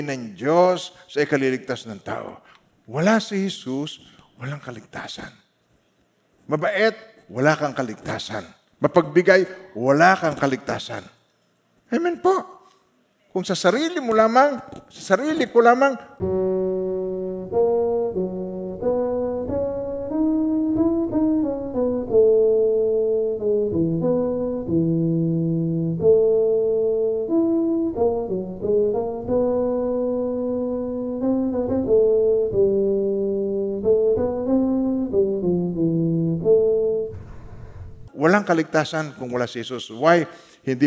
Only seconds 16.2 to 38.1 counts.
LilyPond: \new Staff \with { instrumentName = "tuba" } { \time 4/4 \tempo 4 = 92 fis2 ais4 fis4 | b4 cis'4 dis'4 e'8 dis'8 | cis'8 b8 a2 gis8 e8 | b4 e2 a4~ |
a4 e'4 ais8 fis8 gis8 ais8 | b2. c'8 b16 c'16 | a4 g2 a8 b8 | c'4 g8 f8 e4 a4 | }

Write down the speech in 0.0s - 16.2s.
ng Diyos sa ikaliligtas ng tao. Wala si Jesus, walang kaligtasan. Mabait, wala kang kaligtasan. Mapagbigay, wala kang kaligtasan. Amen po. Kung sa sarili mo lamang, sa sarili ko lamang,